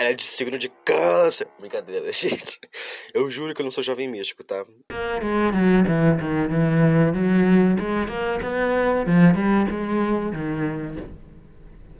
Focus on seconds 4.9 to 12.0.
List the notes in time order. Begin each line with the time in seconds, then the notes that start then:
4.90 A#3
5.21 G#3
5.53 F#3
5.87 E3
6.20 D#3
6.50 E3
7.13 F#3
7.79 G#3
8.08 A#3
8.42 B3
9.06 F3
9.34 G3
9.70 G#3
10.33 D#3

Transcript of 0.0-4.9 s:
Ela é de signo de câncer. Brincadeira, gente. Eu juro que eu não sou jovem místico, tá?